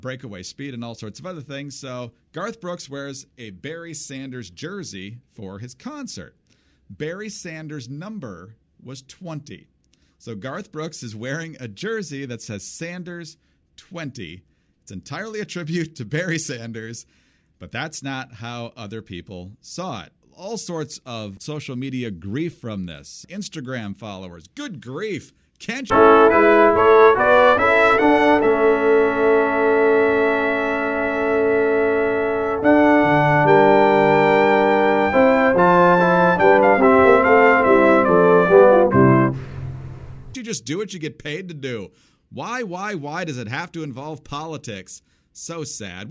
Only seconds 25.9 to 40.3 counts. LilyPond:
<<
  \new Staff \with { instrumentName = "trumpet" } { \time 4/4 \tempo 4 = 143 a'4 b'4 cis''4 d''4 | e''4 fis''4 e''2~ | e''1~ | e''1 |
fis''2 g''2~ | g''2. a''4~ | a''4 g''8 f''8 e''4 f''4 | e''4 d''2 c''4 | }
  \new Staff \with { instrumentName = "horn" } { \time 4/4 e'2 a'4 b'4 | a'1~ | a'1~ | a'1~ |
a'2 ais'2~ | ais'2 c''2~ | c''4 b'4 g'4 a'4 | e'4 a'4 g'8 f'8 e'4 | }
  \new Staff \with { instrumentName = "trombone" } { \time 4/4 cis'4 e'2 fis'4 | e'4 d'4 cis'2~ | cis'1~ | cis'1 |
d'1~ | d'2 e'4 f'4 | e'4 d'4 c'2~ | c'2 b4 g4 | }
  \new Staff \with { instrumentName = "tuba" } { \time 4/4 a4 gis4 a4 b4 | cis'4 d'4 a2~ | a1~ | a1 |
d'4 d4 g2~ | g2 c'4 f4~ | f4 g4 c'8 ais8 a4 | g4 f4 g4 c4 | }
>>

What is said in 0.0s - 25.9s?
breakaway speed and all sorts of other things. So, Garth Brooks wears a Barry Sanders jersey for his concert. Barry Sanders' number was 20. So, Garth Brooks is wearing a jersey that says Sanders 20. It's entirely a tribute to Barry Sanders, but that's not how other people saw it all sorts of social media grief from this. Instagram followers, good grief. Can't